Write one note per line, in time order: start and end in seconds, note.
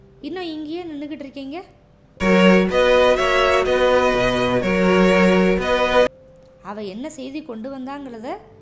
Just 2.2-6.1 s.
2.20 2.69 F#3
2.20 6.07 F#4
2.20 2.66 A#4
2.20 2.68 C#5
2.69 3.18 B3
2.69 3.17 B4
2.69 3.16 D#5
3.16 3.66 A#3
3.16 3.65 C#5
3.16 3.64 E5
3.65 4.14 B3
3.65 4.62 B4
3.65 4.61 D#5
4.14 4.62 B2
4.61 5.57 F#3
4.61 5.59 A#4
4.61 5.58 C#5
5.57 6.05 B3
5.57 6.07 B4
5.57 6.07 D#5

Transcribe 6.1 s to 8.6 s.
அவள் என்ன செய்தி கொண்டு வந்தாங்கிறத